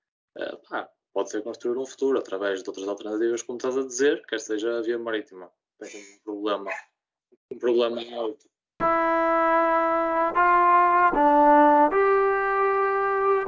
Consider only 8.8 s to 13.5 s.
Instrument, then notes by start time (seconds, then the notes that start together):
trombone
8.80 E4
10.34 F4
11.14 D4
11.91 G4